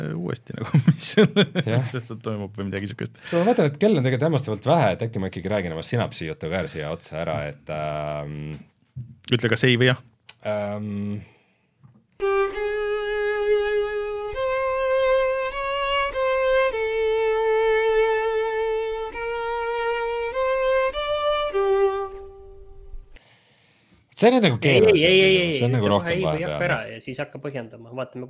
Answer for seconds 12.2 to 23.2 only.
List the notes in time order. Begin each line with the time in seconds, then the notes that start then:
12.20 G4
12.54 G#4
14.34 C5
15.51 C#5
16.13 C5
16.71 A4
19.13 A#4
20.32 C5
20.93 D5
21.51 G4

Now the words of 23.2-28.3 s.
see on nüüd nagu keeruline. ei, ei, ei, ei, nagu kohe ei või jah ära ja siis hakka põhjendama, vaatame,